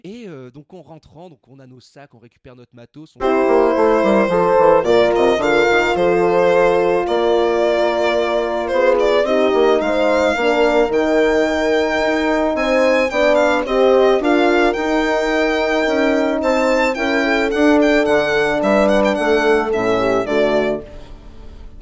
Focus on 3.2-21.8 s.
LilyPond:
<<
  \new Staff \with { instrumentName = "violin" } { \time 4/4 \tempo 4 = 109 c''2. d''8 dis''8 | f''4 c''2 d''4~ | d''2 c''8 d''8 dis''4 | f''2 g''2~ |
g''4 gis''4 g''8 f''8 dis''4 | f''4 g''2. | a''4 g''4 fis''8 g''8 fis''4 | e''8 fis''16 g''16 fis''4 e''4 d''4 | }
  \new Staff \with { instrumentName = "horn" } { \time 4/4 g'4 a'8 ais'8 c''4 f'4 | ais'4 a'2 ais'4~ | ais'2 gis'4 g'4 | c''4 ais'2.~ |
ais'4 c''4 d''4 c''4 | ais'1 | c''4 ais'8 a'2~ a'8 | b'4 a'4. g'8 fis'4 | }
  \new Staff \with { instrumentName = "horn" } { \time 4/4 e'2 a'4 ais'4 | f'1~ | f'2. dis'4~ | dis'4 d'4 dis'2~ |
dis'2 d'4 g'4 | f'4 dis'2.~ | dis'4 e'4 d'2~ | d'2 cis'4 a4 | }
  \new Staff \with { instrumentName = "bassoon" } { \time 4/4 c'8 ais8 a8 g8 f8 e8 ais,8 c8 | d8 dis8 f2 ais4~ | ais2 b4 c'8 ais8 | gis4 ais4 dis2 |
dis'4 c'4 b4 c'4 | d'4 dis'2 cis'4 | c'4 cis'4 d'4 d4 | g4 a4 a,4 d4 | }
>>